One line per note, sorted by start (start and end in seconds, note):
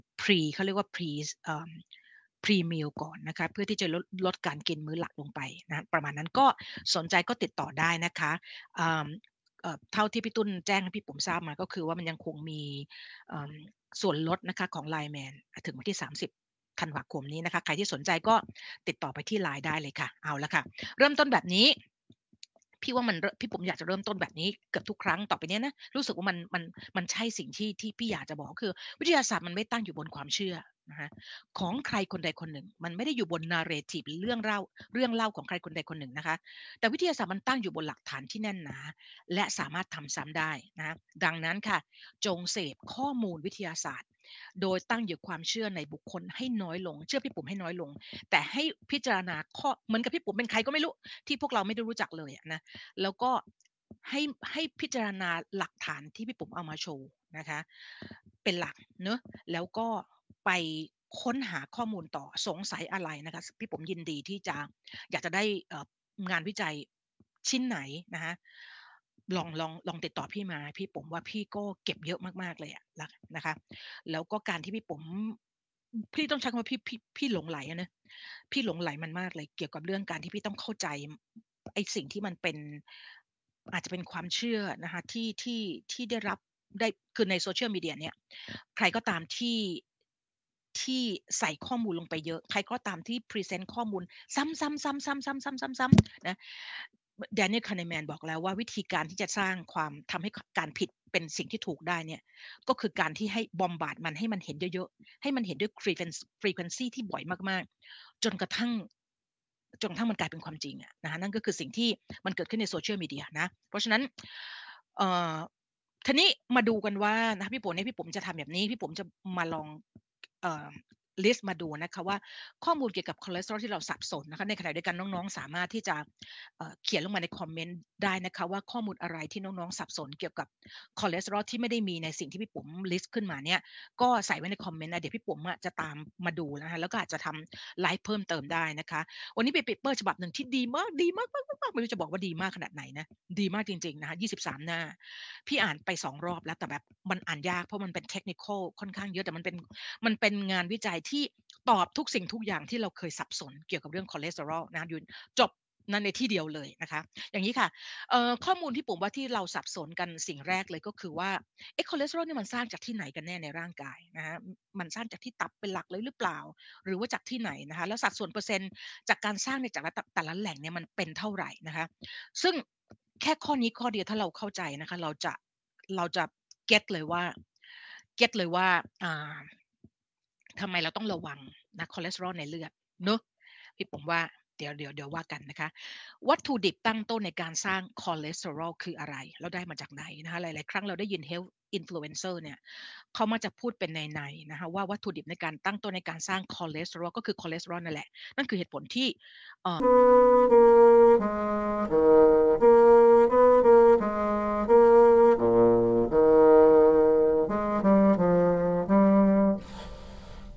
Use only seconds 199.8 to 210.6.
199.80 200.48 B3
200.48 201.18 A#3
201.18 201.88 G#3
201.89 202.58 D#3
202.59 203.29 A#3
203.29 203.62 B3
203.62 203.97 A#3
203.99 204.67 G#3
204.67 205.37 A#3
205.37 206.07 A#2
206.10 207.47 D#3
207.47 207.82 G#3
207.82 208.17 G3
208.17 208.86 F3
208.87 209.56 G3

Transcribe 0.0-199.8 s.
พรีเขาเรียกว่าพรีเอ่อพรีมิลก่อนนะคะเพื่อที่จะลดลดการกินมื้อหลักลงไปนะประมาณนั้นก็สนใจก็ติดต่อได้นะคะเท่าที่พี่ตุ้นแจ้งให้พี่ผมทราบมาก็คือว่ามันยังคงมีส่วนลดนะคะของไลน์แมน ถึงวันที่ 30ธันวาคมนี้นะคะ ใครที่สนใจก็ ติดต่อไปที่ไลน์ได้เลยค่ะ เอาละค่ะเริ่มต้นแบบนี้พี่ว่ามันพี่ผมอยากจะเริ่มต้นแบบนี้เกือบทุกครั้งต่อไปนี้นะรู้สึกว่ามันมันมันใช่สิ่งที่ที่พี่อยากจะบอกคือ วิทยาศาสตร์มันไม่ตั้งอยู่บนความเชื่อนะคะของใครคนใดคนหนึ่ง มันไม่ได้อยู่บนนาร์เรทีฟเรื่องเล่าเรื่องเล่าของใครคนใดคนหนึ่งนะคะแต่วิทยาศาสตร์มันตั้งอยู่บนหลักฐานที่แน่นหนาและสามารถทำซ้ำได้นะดังนั้นค่ะจงเสพข้อมูลวิทยาศาสตร์โดยตั้งอยู่ความเชื่อในบุคคลให้น้อยลง เชื่อพี่ปุ๋มให้น้อยลงแต่ให้พิจารณาข้อเหมือนกับพี่ปุ๋มเป็นใครก็ไม่รู้ที่พวกเราไม่ได้รู้จักเลยนะแล้วก็ให้ให้พิจารณาหลักฐานที่พี่ปุ๋มเอามาโชว์นะคะเป็นหลักเนอะแล้วก็ไปค้นหาข้อมูลต่อสงสัยอะไรนะคะพี่ผมยินดีที่จะอยากจะได้งานวิจัยชิ้นไหนนะคะลองลองลองติดต่อพี่มา พี่ผมว่าพี่ก็เก็บเยอะมากๆเลยอะนะคะแล้วก็การที่พี่ผมพี่ต้องใช้คำว่าพี่พี่พี่หลงไหลนะพี่หลงไหลมันมากเลย เกี่ยวกับเรื่องการที่พี่ต้องเข้าใจไอ้สิ่งที่มันเป็นอาจจะเป็นความเชื่อนะคะที่ที่ที่ได้รับได้คือในโซเชียลมีเดียเนี่ยใครก็ตามที่ที่ ใส่ข้อมูลลงไปเยอะ ใครก็ตามที่ present ข้อมูล ซ้ำๆๆๆๆๆๆๆนะแดเนียลคาห์เนแมนบอกแล้วว่าวิธีการที่จะสร้างความทำให้การผิดเป็นสิ่งที่ถูกได้เนี่ย ก็คือการที่ให้ bombard มันให้มันเห็นเยอะๆ ให้มันเห็นด้วย frequency ที่บ่อยมากๆ จนกระทั่ง จนกระทั่งมันกลายเป็นความจริงอะนะฮะนั่นก็คือสิ่งที่มันเกิดขึ้นในโซเชียลมีเดียนะ เพราะฉะนั้นเอ่อทีนี้มาดูกันว่านะพี่ปุ๋มเนี่ยพี่ปุ๋มจะทำแบบนี้ พี่ปุ๋มจะมาลอง เอ่อ list มาดูนะคะว่า ข้อมูลเกี่ยวกับคอเลสเตอรอลที่เราสับสนนะคะในขณะเดียวกันน้องๆ สามารถที่จะ เขียนลงมาใน comment ได้นะคะว่าข้อมูลอะไรที่น้องๆ สับสนเกี่ยวกับ คอเลสเตอรอลที่ไม่ได้มีในสิ่งที่พี่ปุ๋ม list ขึ้นมาเนี่ย ก็ใส่ไว้ใน comment นะเดี๋ยวพี่ปุ๋มจะตาม มาดูนะคะแล้วก็อาจจะทำไลฟ์เพิ่มเติมได้นะคะ วันนี้เป็น paper ฉบับหนึ่งที่ดีมากดีมากมากมากไม่รู้จะบอกว่าดีมากขนาดไหนนะ ดีมากจริงๆนะคะ23 หน้า พี่อ่านไปสองรอบแล้วแต่แบบมันอ่านยากเพราะมันเป็นเทคนิคค่อนข้างเยอะแต่มันเป็นมันเป็นงานวิจัยที่ตอบทุกสิ่งทุกอย่างที่เราเคยสับสนเกี่ยวกับเรื่องคอเลสเตอรอลนะอยู่จบนั่นในที่เดียวเลยนะคะ อย่างนี้ค่ะข้อมูลที่พี่ปุ๋มว่าที่เราสับสนกันสิ่งแรกเลยก็คือว่าเอคอเลสเตอรอลนี่มันสร้างจากที่ไหนกันแน่ในร่างกายนะฮะมันสร้างจากที่ตับเป็นหลักเลยหรือเปล่าหรือว่าจากที่ไหนนะคะแล้วสัดส่วนเปอร์เซ็นต์จากการสร้างในจากแต่ละแหล่งเนี่ยมันเป็นเท่าไหร่นะคะซึ่งแค่ข้อนี้ข้อเดียวถ้าเราเข้าใจนะคะ เราจะเราจะ get เลยว่า get เลยว่า ทำทำไมเราต้องระวังนะคอเลสเตอรอลในเลือดเนอะพี่ปุ๋มว่าเดี๋ยวเดี๋ยวเดี๋ยวว่ากันนะคะ วัตถุดิบตั้งต้นในการสร้างคอเลสเตอรอลคืออะไรเราได้มาจากไหนนะคะหลาย ๆ ครั้งเราได้ยิน health influencer เนี่ย เขามาจะพูดเป็นนัยๆนะคะว่าวัตถุดิบในการตั้งต้นในการสร้างคอเลสเตอรอลก็คือคอเลสเตอรอลนั่นแหละ นั่นคือเหตุผลที่